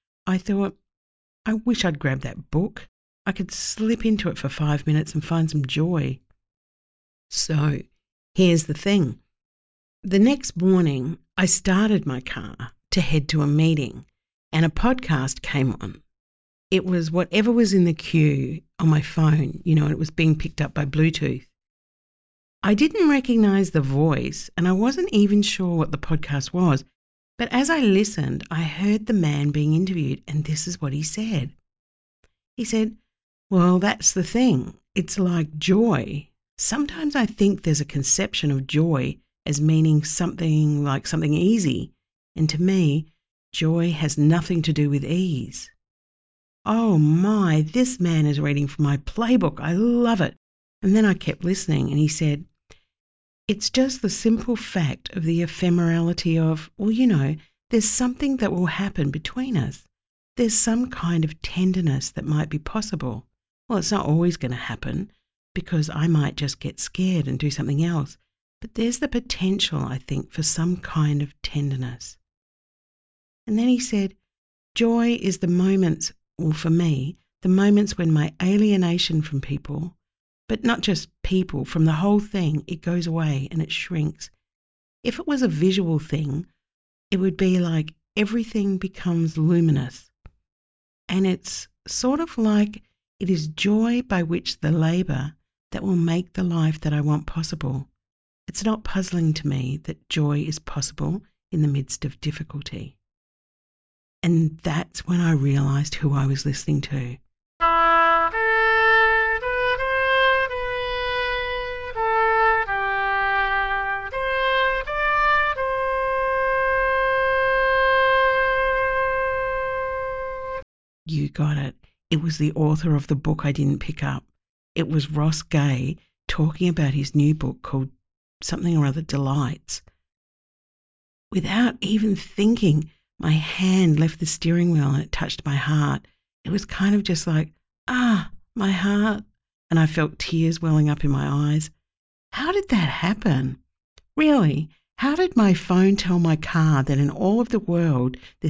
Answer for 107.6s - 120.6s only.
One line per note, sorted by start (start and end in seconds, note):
107.60 108.30 E4
108.32 109.41 A4
109.41 109.78 B4
109.78 110.49 C5
110.49 111.93 B4
111.95 112.66 A4
112.66 114.11 G4
114.12 114.84 C5
114.86 115.56 D5
115.56 120.62 C5